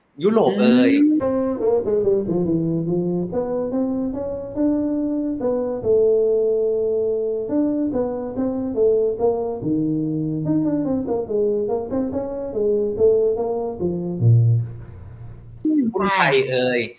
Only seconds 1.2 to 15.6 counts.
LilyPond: \new Staff \with { instrumentName = "tuba" } { \time 4/4 \tempo 4 = 143 c'4 ais8 gis8 g8 f8 e4 | f4 b4 c'4 cis'4 | d'2 b4 a4~ | a2. d'4 |
b4 c'4 a4 ais4 | dis2 dis'8 d'8 c'8 ais8 | gis4 ais8 c'8 cis'4 gis4 | a4 ais4 f4 ais,4 | }